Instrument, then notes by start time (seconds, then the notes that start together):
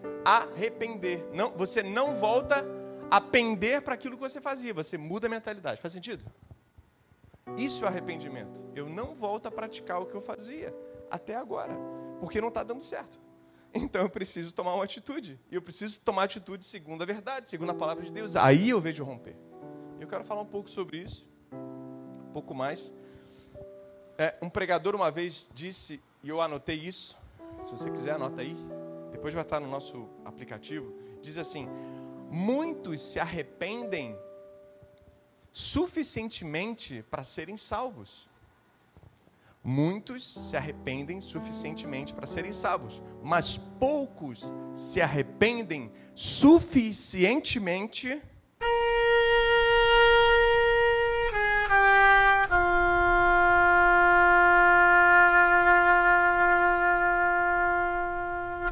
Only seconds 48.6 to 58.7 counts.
oboe
48.61 A#4
51.32 G#4
51.69 G4
52.49 F4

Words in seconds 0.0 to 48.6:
Arrepender. Não, você não volta a pender para aquilo que você fazia. Você muda a mentalidade. Faz sentido? Isso é arrependimento. Eu não volto a praticar o que eu fazia até agora, porque não está dando certo. Então eu preciso tomar uma atitude. E eu preciso tomar atitude segundo a verdade, segundo a palavra de Deus. Aí eu vejo romper. Eu quero falar um pouco sobre isso, um pouco mais. É, um pregador uma vez disse, e eu anotei isso. Se você quiser, anota aí. Depois vai estar no nosso aplicativo. Diz assim: Muitos se arrependem suficientemente para serem salvos. Muitos se arrependem suficientemente para serem salvos, mas poucos se arrependem suficientemente